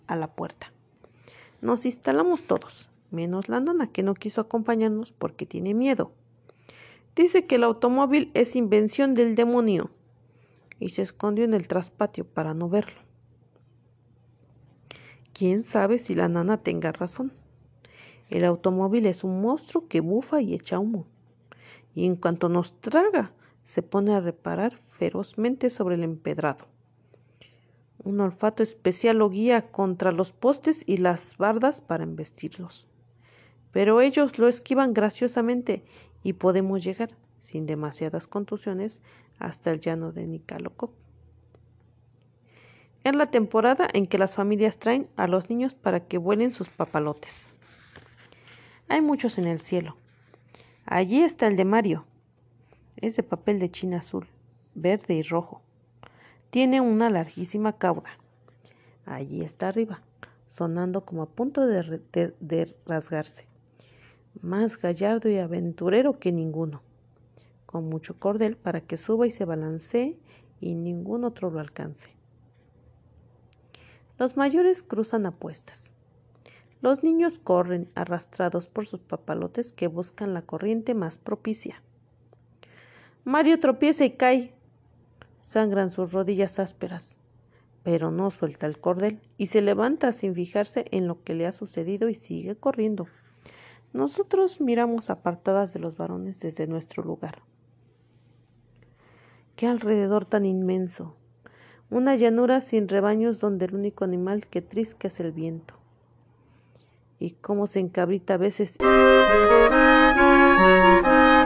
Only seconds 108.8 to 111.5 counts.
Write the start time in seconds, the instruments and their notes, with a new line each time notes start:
108.80 bassoon C4, clarinet G4, oboe C5, flute D#5
109.27 bassoon G#3, clarinet G#4
109.47 bassoon A#3, oboe C#5
109.68 bassoon C4, clarinet D#4, oboe D#5, flute G#5
110.14 bassoon C#4, clarinet F4, oboe C#5
110.56 bassoon F#3, clarinet F#4, flute A#5
110.81 clarinet F4
111.02 bassoon C4, clarinet D#4, oboe D#5, flute G#5